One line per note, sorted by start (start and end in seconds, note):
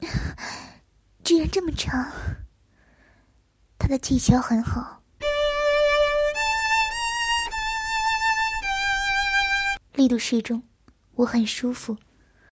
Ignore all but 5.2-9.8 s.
5.22 6.34 D5
6.34 6.90 A5
6.90 7.47 A#5
7.51 8.62 A5
8.62 9.76 G5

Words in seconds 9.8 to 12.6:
力度适中，我很舒服。